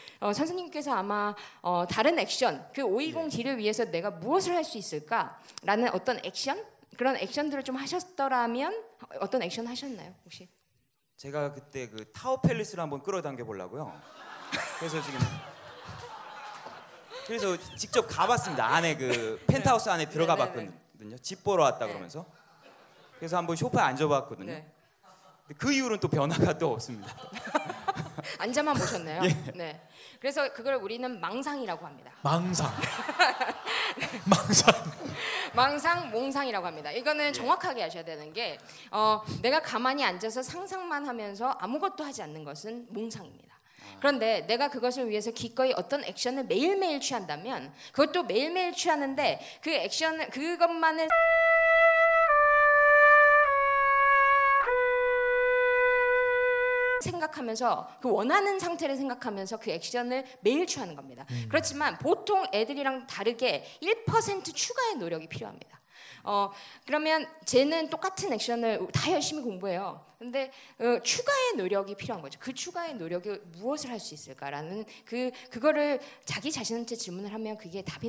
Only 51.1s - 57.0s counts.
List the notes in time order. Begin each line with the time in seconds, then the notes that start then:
51.10 E5
52.28 D5
53.45 C#5
54.66 B4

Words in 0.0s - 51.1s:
어, 선생님께서 아마 어, 다른 액션 그 520D를 위해서 내가 무엇을 할 수 있을까라는 어떤 액션 그런 액션들을 좀 하셨더라면 어떤 액션 하셨나요 혹시? 제가 그때 그 타워 팰리스를 한번 끌어당겨 보려고요. 그래서 지금 그래서 직접 가봤습니다. 안에 그 펜트하우스 안에 들어가. 봤거든요. 집 보러 왔다 네. 그러면서 그래서 한번 소파에 앉아봤거든요. 네. 근데 그 이후로는 또 변화가 또 없습니다. 앉아만 보셨나요? 예. 네. 그래서 그걸 우리는 망상이라고 합니다. 망상. 망상. 망상, 몽상이라고 합니다. 이거는 정확하게 하셔야 되는 게 어, 내가 가만히 앉아서 상상만 하면서 아무것도 하지 않는 것은 몽상입니다. 그런데 내가 그것을 위해서 기꺼이 어떤 액션을 매일매일 취한다면 그것도 매일매일 취하는데 그 액션을 그것만을